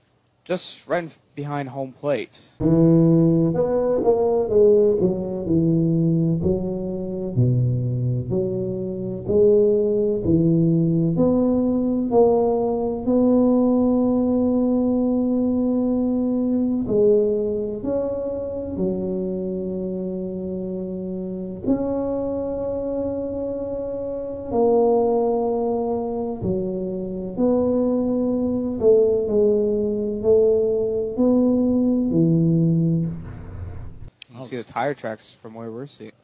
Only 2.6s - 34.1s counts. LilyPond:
\new Staff \with { instrumentName = "tuba" } { \time 4/4 \tempo 4 = 63 e4 b8 ais8 gis8 fis8 e4 | fis4 b,4 fis4 gis4 | e4 b4 ais4 b4~ | b2. gis4 |
cis'4 fis2. | cis'2. ais4~ | ais4 fis4 b4. a8 | gis4 a4 b4 e4 | }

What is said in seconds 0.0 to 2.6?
just right behind home plate.